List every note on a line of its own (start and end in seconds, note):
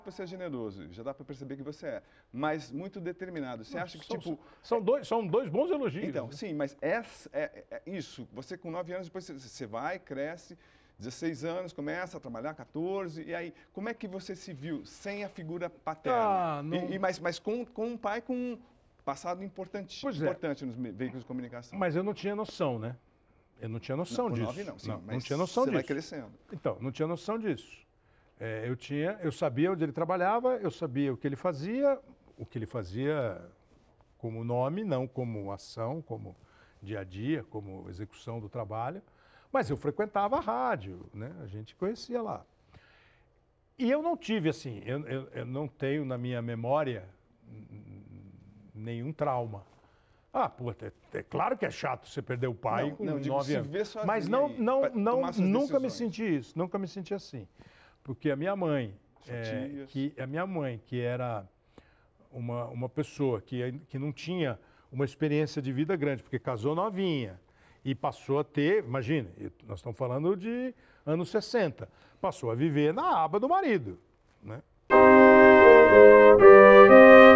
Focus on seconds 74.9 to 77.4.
74.90 75.62 C4
74.90 76.38 D#4
74.90 75.88 G4
74.90 76.38 C5
75.62 75.87 A#3
75.90 76.39 G#3
75.90 76.41 C5
76.38 76.88 G3
76.38 77.36 G4
76.38 76.88 B4
76.38 76.89 D5
76.88 77.36 C4
76.88 77.36 C5
76.88 77.36 D#5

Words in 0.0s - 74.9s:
que você é generoso, já dá para perceber que você é, mas muito determinado. Você acha que, são, tipo... São dois, são dois bons elogios. Então, né? sim, mas é, é, é, isso. Você com 9 anos, depois você vai, cresce, 16 anos, começa a trabalhar, 14, e aí, como é que você se viu sem a figura paterna? Ah, não... e, e, mas mas com, com um pai com um passado importante, pois é. importante é. nos veículos de comunicação. Mas eu não tinha noção, né? Eu não tinha noção não, disso. Nove, não, sim, não, não tinha noção você disso. vai crescendo. Então, não tinha noção disso. É, eu tinha, eu sabia onde ele trabalhava, eu sabia o que ele fazia, o que ele fazia como nome, não como ação, como dia a dia, como execução do trabalho. Mas eu frequentava a rádio, né? A gente conhecia lá. E eu não tive assim, eu, eu, eu não tenho na minha memória nenhum trauma. Ah, pô, é, é, claro que é chato você perder o pai não, com não, nove anos. Mas não, não, não, nunca me senti isso, nunca me senti assim. Porque a minha mãe, é, que a minha mãe, que era uma, uma pessoa que, que não tinha uma experiência de vida grande, porque casou novinha e passou a ter, imagine, nós estamos falando de anos 60, passou a viver na aba do marido, né?